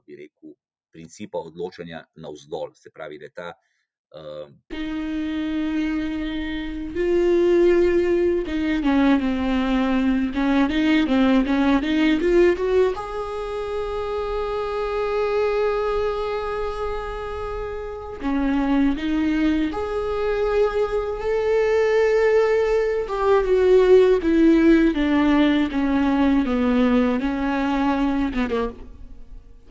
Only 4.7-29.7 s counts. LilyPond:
\new Staff \with { instrumentName = "viola" } { \time 4/4 \tempo 4 = 80 dis'2. f'4~ | f'4 dis'8 cis'8 c'4. cis'8 | dis'8 c'8 cis'8 dis'8 f'8 fis'8 gis'4~ | gis'1~ |
gis'2 cis'4 dis'4 | gis'2 a'2~ | a'8 g'8 fis'4 e'4 d'4 | cis'4 b4 cis'4. b16 ais16 | }